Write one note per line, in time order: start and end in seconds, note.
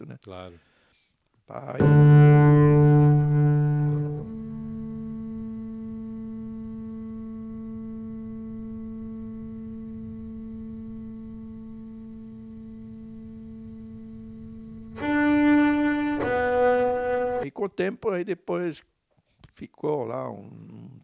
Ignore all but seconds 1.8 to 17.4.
1.80 4.18 D3
4.18 14.98 A3
15.00 16.20 D4
16.23 17.43 B3